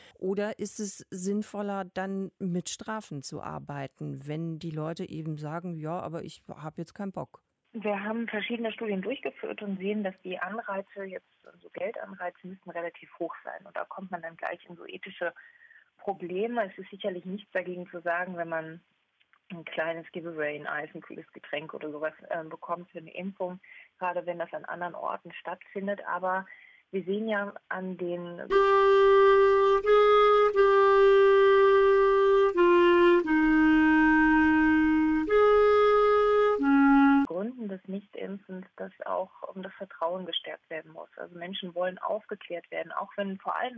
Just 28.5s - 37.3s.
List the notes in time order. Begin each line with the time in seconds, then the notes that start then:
28.50 G4
29.83 G#4
30.54 G4
32.54 F4
33.23 D#4
35.27 G#4
36.58 C#4